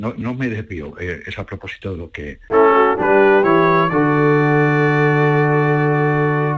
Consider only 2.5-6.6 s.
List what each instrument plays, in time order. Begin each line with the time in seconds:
2.50 tuba A3, trombone C#4, horn E4, trumpet A4
2.74 horn F#4
2.96 tuba G3, trombone D4, horn G4, trumpet B4
3.43 tuba E3, trombone E4, trumpet C#5
3.89 tuba D3, trombone F#4, horn A4, trumpet D5